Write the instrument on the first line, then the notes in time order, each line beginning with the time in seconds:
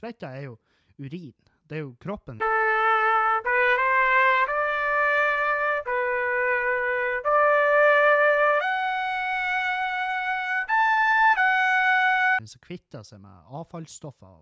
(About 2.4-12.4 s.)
trumpet
2.40 A4
3.44 B4
3.77 C5
4.47 D5
5.86 B4
7.23 D5
8.60 F#5
10.67 A5
11.36 F#5